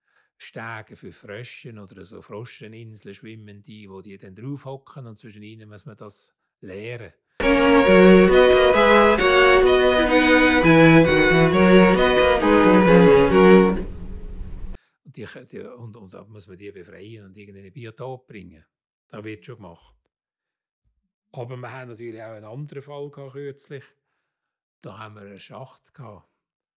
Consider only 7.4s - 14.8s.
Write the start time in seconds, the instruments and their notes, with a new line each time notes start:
7.40 cello A#3, viola C#4, violin A#4 C#5
7.85 cello F#3, viola F#4
8.27 cello B3, violin B4 D#5
8.52 cello A#3
8.73 cello G#3, viola G#4, violin E5
9.17 cello A#3, viola F#4, violin C#5 F#5
9.62 cello B3, violin B4 D#5
9.98 viola E4
10.05 viola D#4, violin F#5
10.62 cello E3, viola E4, violin G#5
11.04 cello D#3, viola F#4, violin F#5
11.31 cello E3
11.52 cello F#3, violin A#4 C#5
11.94 cello B3, violin B4 D#5
12.19 cello A#3
12.40 cello G#3, violin D#4 B4, viola G#4
12.64 cello F#3
12.85 cello F3, viola C#4, violin G#4
13.07 cello C#3
13.30 cello F#3, violin F#4 A#4